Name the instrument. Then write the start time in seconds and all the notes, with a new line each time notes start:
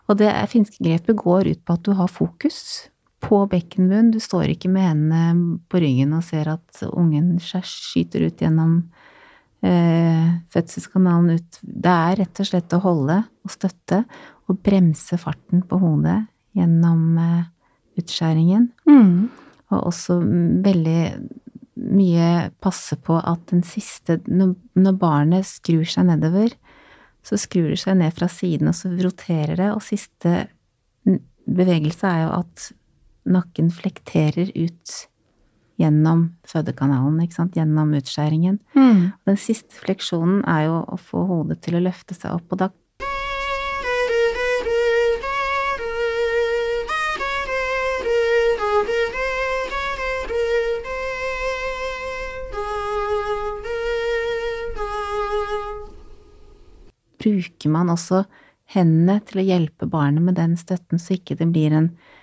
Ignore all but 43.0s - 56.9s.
viola
43.00 C#5
43.83 B4
44.08 A#4
44.35 B4
44.64 A#4
45.22 C#5
45.78 A#4
46.88 D#5
47.19 C#5
47.46 C5
48.04 A#4
48.57 G#4
48.87 A#4
49.12 C5
49.70 C#5
49.97 C5
50.28 A#4
50.84 C5
52.52 G#4
53.64 A#4
54.75 G#4